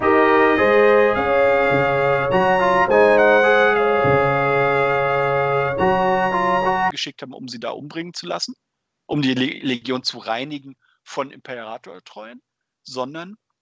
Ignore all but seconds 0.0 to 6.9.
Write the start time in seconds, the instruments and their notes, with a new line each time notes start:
0.00 tuba D#4, trombone G4, horn A#4, trumpet D#5
0.57 tuba G#3, trombone G#4, horn C5
1.15 tuba C#4, horn C#5, trumpet F5
1.70 tuba C#3
2.30 tuba F#3, trombone F#4, trumpet A#5
2.59 trombone F4
2.86 tuba G#3, trombone D#4, horn C5, trumpet G#5
3.18 trumpet F#5
3.43 trombone G#4
3.74 horn C#5, trumpet F5
4.03 tuba C#3
5.77 tuba F#3, trombone F#4, trumpet A#5
6.31 trombone F4
6.64 trombone F#4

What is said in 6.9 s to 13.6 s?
geschickt haben, um sie da umbringen zu lassen, um die Le Legion zu reinigen von Imperator-Treuen, sondern